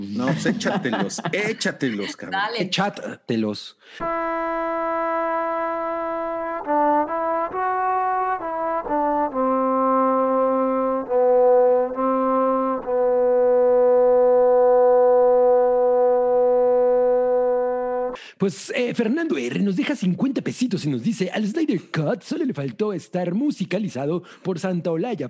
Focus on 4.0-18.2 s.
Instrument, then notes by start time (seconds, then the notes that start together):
trombone
4.00 E4
6.64 D4
7.06 E4
7.51 F#4
8.40 E4
8.88 D4
9.31 C4
11.05 B3
11.93 C4
12.84 B3